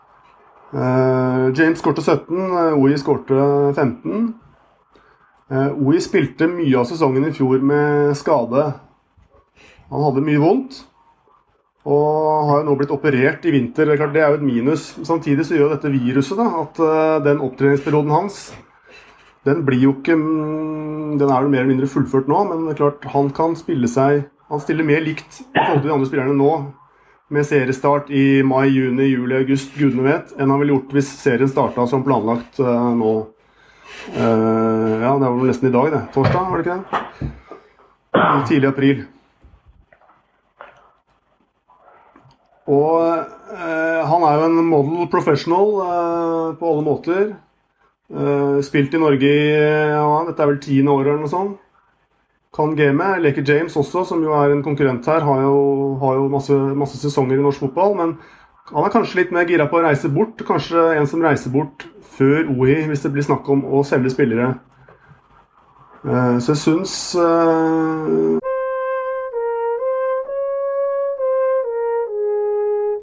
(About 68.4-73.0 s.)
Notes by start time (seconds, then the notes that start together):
68.42 C5
69.32 A#4
69.78 C5
70.25 C#5
71.17 C5
71.63 A#4
72.07 G#4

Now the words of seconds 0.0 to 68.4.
Eh, James skårte 17, OI skårte 15. OI spilte mye av sesongen i fjor med skade. Han hadde mye vondt. Og har jo nå blitt operert i vinter. Det er jo et minus. Samtidig så gjør dette viruset da, at den opptreningsperioden hans den blir jo ikke mm, Den er jo mer eller mindre fullført nå, men det er klart han kan spille seg Han stiller mer likt i forhold til de andre spillerne nå, med seriestart i mai, juni, juli, august, gudene vet, enn han ville gjort hvis serien starta som planlagt uh, nå. Uh, ja, det var vel nesten i dag, det. Torsdag, var det ikke det? Tidlig april. Og uh, han er jo en model professional på alle måter. Spilt i Norge i ja, dette er vel tiende året eller noe sånt. Kan gamet. Leker James også, som jo er en konkurrent her, har jo, har jo masse, masse, sesonger i norsk fotball. Men han er kanskje litt mer gira på å reise bort. Kanskje en som reiser bort før OI, hvis det blir snakk om å selge spillere. Eh, så jeg syns eh,